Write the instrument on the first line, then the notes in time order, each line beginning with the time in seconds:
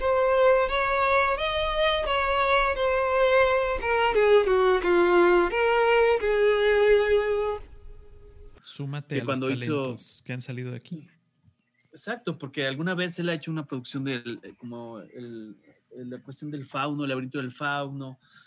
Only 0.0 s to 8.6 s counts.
violin
0.00 C5
0.69 C#5
1.37 D#5
2.06 C#5
2.75 C5
3.81 A#4
4.14 G#4
4.46 F#4
4.82 F4
5.50 A#4
6.20 G#4